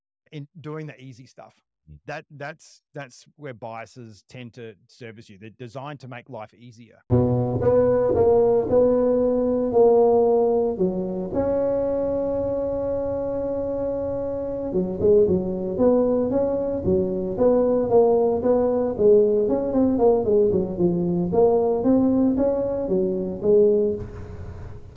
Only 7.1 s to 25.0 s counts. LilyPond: \new Staff \with { instrumentName = "tuba" } { \time 4/4 \tempo 4 = 114 b,4 b4 ais4 b4~ | b4 ais2 fis4 | cis'1~ | cis'2~ cis'8 fis8 gis8 fis8~ |
fis8 b4 cis'4 fis4 b8~ | b8 ais4 b4 gis4 cis'8 | c'8 ais8 gis8 fis8 f4 ais4 | c'4 cis'4 fis4 gis4 | }